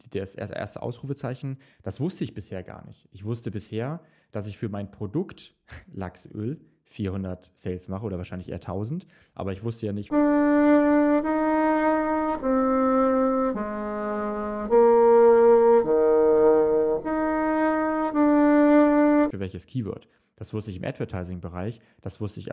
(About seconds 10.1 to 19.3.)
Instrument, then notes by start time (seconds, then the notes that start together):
bassoon
10.10 D4
11.22 D#4
12.41 C4
13.54 G#3
14.69 A#3
15.83 D#3
17.03 D#4
18.13 D4